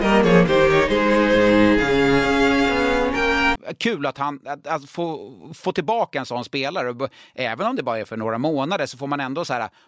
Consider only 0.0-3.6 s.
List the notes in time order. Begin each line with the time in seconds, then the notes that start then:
0.00 G3 A#3 A#4 D#5
0.23 F3 G#4 C#5
0.47 D#3 D#4 G4 C5
0.69 C#5
0.88 G#3 G#4 C5
1.33 G#2
1.77 C#3 C#4 F5
2.23 C#4
2.68 B3
3.11 A#3 A#4 G5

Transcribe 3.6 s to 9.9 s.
kul att, han, att, att få, få tillbaka en sån spelare. Även om det bara är för några månader så får man ändå så här